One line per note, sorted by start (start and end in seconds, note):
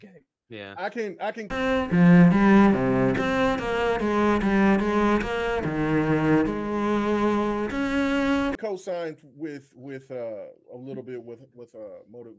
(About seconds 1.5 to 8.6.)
1.50 1.89 C4
1.91 2.31 F3
2.31 2.73 G3
2.73 3.14 C3
3.18 3.59 C4
3.59 4.00 A#3
4.00 4.41 G#3
4.42 4.79 G3
4.79 5.21 G#3
5.21 5.63 A#3
5.64 6.45 D#3
6.45 7.70 G#3
7.70 8.53 C#4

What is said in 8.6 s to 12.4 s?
co-sign with with uh a little bit with with uh motive